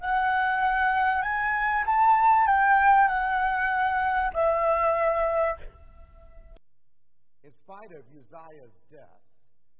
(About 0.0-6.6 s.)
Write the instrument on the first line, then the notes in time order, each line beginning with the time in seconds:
flute
0.00 F#5
1.22 G#5
1.86 A5
2.46 G5
3.08 F#5
4.33 E5